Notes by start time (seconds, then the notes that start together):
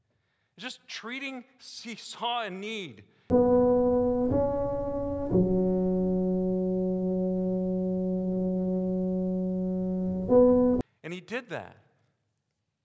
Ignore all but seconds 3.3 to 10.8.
3.30 B3
4.30 C#4
5.31 F#3
10.29 B3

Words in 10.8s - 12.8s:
and he did that.